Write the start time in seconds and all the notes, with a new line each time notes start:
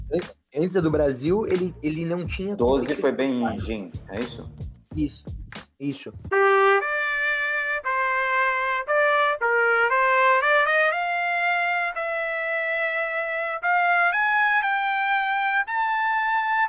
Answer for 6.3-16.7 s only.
6.31 G4
6.80 D5
7.84 C5
8.87 D5
9.41 A#4
9.90 C5
10.41 D5
10.66 D#5
10.91 F5
11.95 E5
13.62 F5
14.12 G#5
14.62 G5
15.66 A5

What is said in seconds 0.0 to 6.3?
Antes do Brasil, ele, ele não tinha. 12 foi bem em Jin, é isso? Isso. Isso.